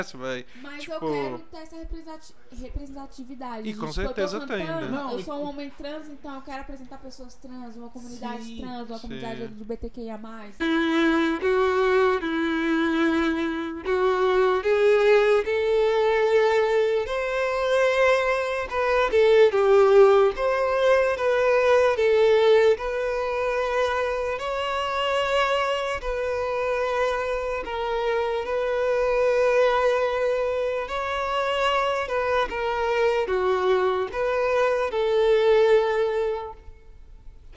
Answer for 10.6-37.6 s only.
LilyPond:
\new Staff \with { instrumentName = "violin" } { \time 4/4 \tempo 4 = 74 e'4 fis'4 e'2 | fis'4 gis'4 a'2 | c''2 b'8 a'8 g'4 | c''4 b'4 a'4 b'4~ |
b'4 cis''2 b'4~ | b'4 ais'4 b'2~ | b'4 cis''4. b'8 ais'4 | fis'4 b'4 a'2 | }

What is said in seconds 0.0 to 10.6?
Você vai. Mas tipo- eu quero ter essa representati- representatividade. E com tipo, certeza tem, né? Não, eu e- sou um homem trans, então eu quero apresentar pessoas trans, uma comunidade Sim, trans, uma comunidade. LGBTQIA+.